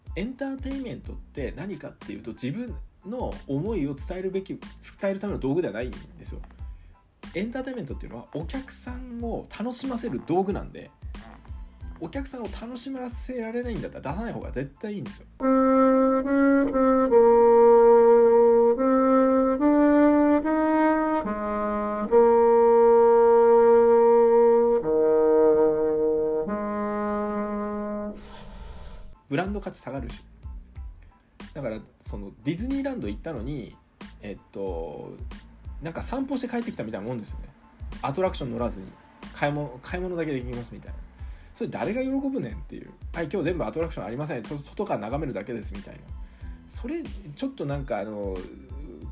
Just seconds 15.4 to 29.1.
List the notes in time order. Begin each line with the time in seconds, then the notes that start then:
15.40 C4
16.23 C#4
16.71 C4
17.09 A#3
18.76 C4
19.58 D4
20.43 D#4
21.24 G#3
22.10 A#3
24.82 D#3
26.45 G#3